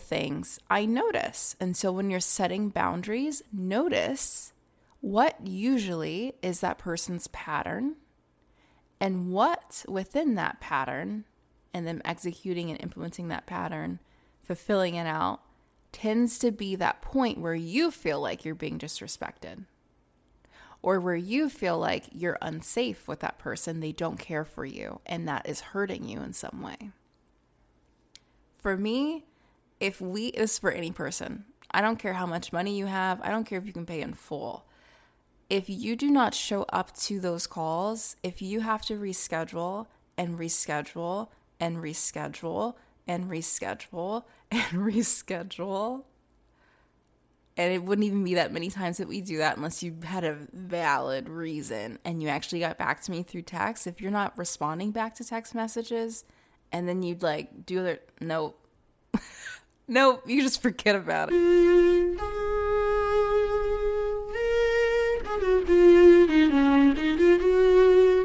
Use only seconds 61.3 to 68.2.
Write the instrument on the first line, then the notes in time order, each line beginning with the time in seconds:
viola
61.30 F4
62.17 G#4
64.34 A#4
65.25 G#4
65.41 F#4
65.67 F4
66.28 D#4
66.50 C#4
66.96 D#4
67.17 F4
67.39 F#4